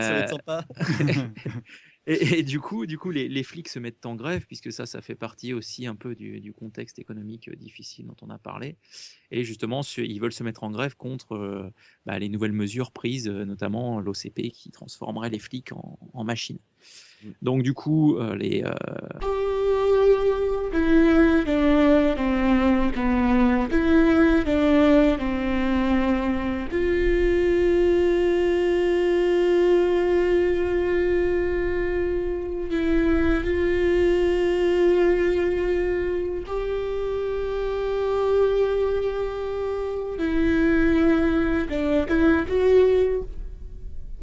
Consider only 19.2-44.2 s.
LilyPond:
\new Staff \with { instrumentName = "viola" } { \time 4/4 \tempo 4 = 80 g'2 e'4 d'4 | c'4 b4 e'4 d'4 | c'2 f'2~ | f'1~ |
f'2 e'4 f'4~ | f'2. g'4~ | g'1 | e'2 d'8 e'8 fis'4 | }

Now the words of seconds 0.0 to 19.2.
va être sympa. Et, et du coup, du coup, les, les flics se mettent en grève puisque ça, ça fait partie aussi un peu du, du contexte économique euh, difficile dont on a parlé. Et justement, ils veulent se mettre en grève contre euh, bah, les nouvelles mesures prises, euh, notamment l'OCP qui transformerait les flics en, en machines. Donc du coup, euh, les euh,